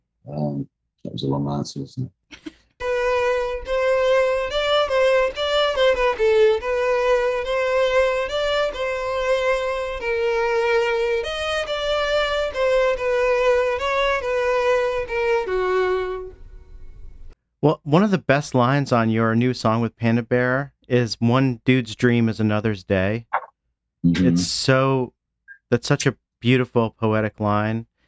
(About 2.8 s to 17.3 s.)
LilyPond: \new Staff \with { instrumentName = "violin" } { \time 4/4 \tempo 4 = 142 b'2 c''2 | d''4 c''4 d''4 c''8 b'8 | a'4 b'2 c''4~ | c''4 d''4 c''2~ |
c''4 ais'2. | dis''4 d''2 c''4 | b'2 cis''4 b'4~ | b'4 ais'4 fis'2 | }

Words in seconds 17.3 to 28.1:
Well, one of the best lines on your new song with Panda Bear is "One dude's dream is another's day." Mhm. It's so that's such a beautiful poetic line,